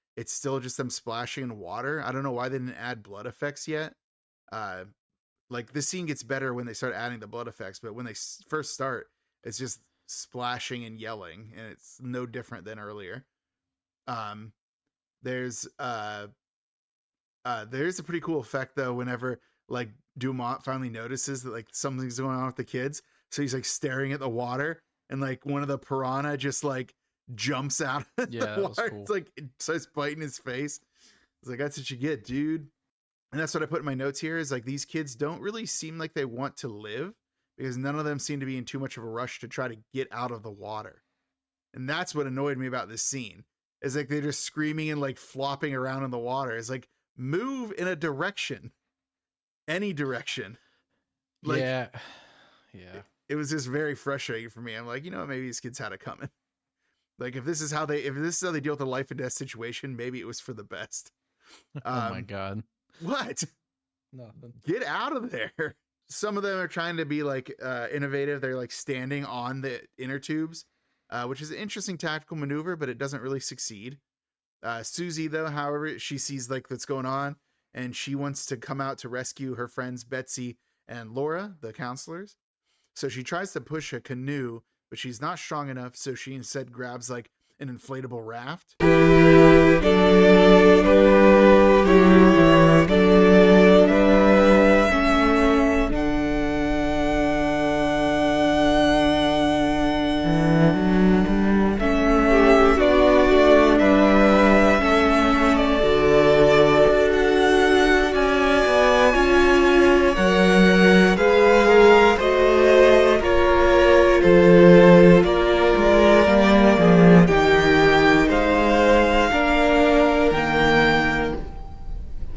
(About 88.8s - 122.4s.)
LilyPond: <<
  \new Staff \with { instrumentName = "violin" } { \time 4/4 \tempo 4 = 59 b'4 d''4 b'4 cis''4 | d''4 e''2 fis''4~ | fis''1~ | fis''8. e''4 d''4 e''4~ e''16~ |
e''8 d''4. fis''4 gis''4~ | gis''4 fis''4 f''4 dis''4 | cis''4 c''4 d''2 | g''4 f''2 g''4 | }
  \new Staff \with { instrumentName = "violin" } { \time 4/4 g'4 a'4 g'2 | a'4 b'4 a'2~ | a'1~ | a'4~ a'16 g'8 fis'4 b'4 a'16~ |
a'2. d''4 | cis''2 b'8 ais'8 c''4 | ais'4 a'4 ais'4. gis'8 | g'4 c''4 ais'2 | }
  \new Staff \with { instrumentName = "viola" } { \time 4/4 e'4 d'2 e'4 | d'2 cis'4 d'4~ | d'1~ | d'8. cis'4 d'2 cis'16~ |
cis'8. fis'2.~ fis'16 | f'4 ais'4 gis'4 fis'4 | f'2. ais4 | dis'2 d'4 ais4 | }
  \new Staff \with { instrumentName = "cello" } { \time 4/4 e4 fis4 g4 fis8 e8 | fis4 g4 a4 d4~ | d2.~ d16 e8 fis16~ | fis16 g8 a4 b8 a8 g4 a16~ |
a8. d4 d'4~ d'16 cis'8 b8 | cis'4 fis4 gis4 a4 | ais4 f4 ais8 gis8 g8 f8 | dis4 gis4 ais4 dis4 | }
>>